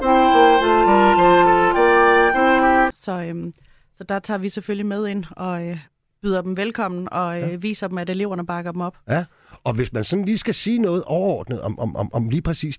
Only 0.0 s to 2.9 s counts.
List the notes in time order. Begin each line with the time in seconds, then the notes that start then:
0.00 C4 E4 C5 G5
0.33 A#3
0.59 A3 F4 A5
0.85 G3 A#4
1.16 F3 C5
1.45 A4
1.72 A#3 D5 G5
2.32 C4 E4 C5
2.62 G4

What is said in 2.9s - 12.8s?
Så, øh, så der tager vi selvfølgelig med ind og øh, byder dem velkommen og øh, viser dem, at eleverne bakker dem op. Ja, og hvis man sådan lige skal sige noget overordnet om, om, om, om lige præcis